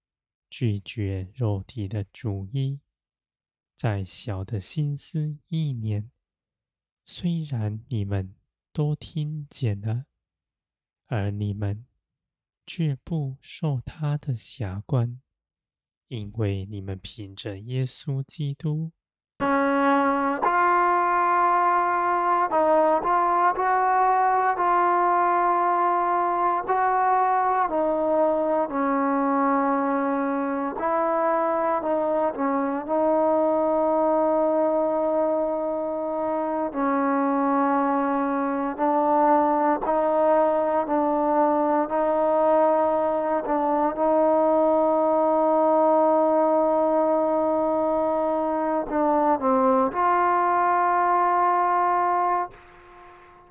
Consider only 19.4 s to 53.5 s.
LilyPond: \new Staff \with { instrumentName = "trombone" } { \time 4/4 \tempo 4 = 58 cis'4 f'2 dis'8 f'8 | fis'4 f'2 fis'4 | dis'4 cis'2 e'4 | dis'8 cis'8 dis'2.~ |
dis'8. cis'2 d'4 dis'16~ | dis'8. d'4 dis'4. d'8 dis'16~ | dis'1~ | dis'8 d'8 c'8 f'2~ f'8 | }